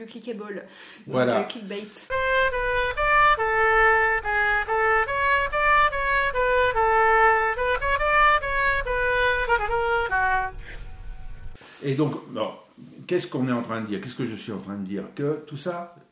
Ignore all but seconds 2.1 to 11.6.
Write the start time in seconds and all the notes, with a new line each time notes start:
2.10 C5
2.51 B4
2.96 D5
3.37 A4
4.23 G#4
4.67 A4
5.07 C#5
5.52 D5
5.91 C#5
6.33 B4
6.74 A4
7.56 B4
7.80 C#5
7.98 D5
8.41 C#5
8.85 B4
9.47 A#4
9.58 G#4
9.68 A#4
10.09 F#4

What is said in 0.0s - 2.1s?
clickable. voilà. Euh, clickbait.